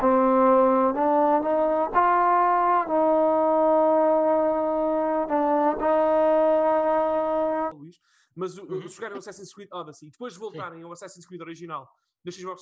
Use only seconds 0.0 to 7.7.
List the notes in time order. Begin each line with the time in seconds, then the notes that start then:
0.00 C4
0.94 D4
1.41 D#4
1.94 F4
2.87 D#4
5.28 D4
5.79 D#4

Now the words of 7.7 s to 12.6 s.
Luís, mas Uhum. se jogarem o Assassin's Creed Odyssey e depois voltarem ao Assassin's Creed original da Xbox